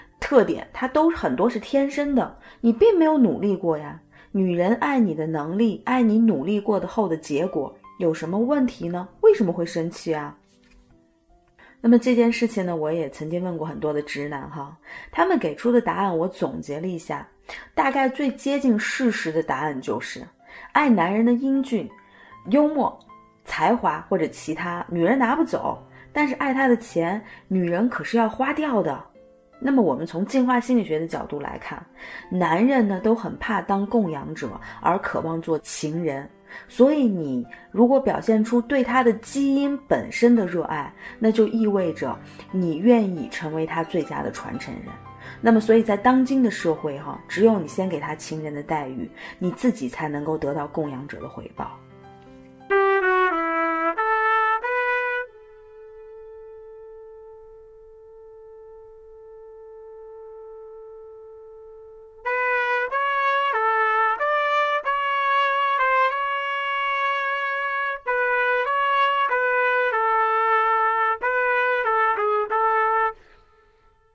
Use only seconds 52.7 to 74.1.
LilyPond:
\new Staff \with { instrumentName = "trumpet" } { \time 4/4 \tempo 4 = 94 g'8 fis'8 e'4 a'4 b'4 | a'1~ | a'1~ | a'2. b'4 |
cis''4 a'4 d''4 cis''4~ | cis''8 c''8 cis''2. | b'4 cis''4 b'4 a'4~ | a'4 b'4 a'8 gis'8 a'4 | }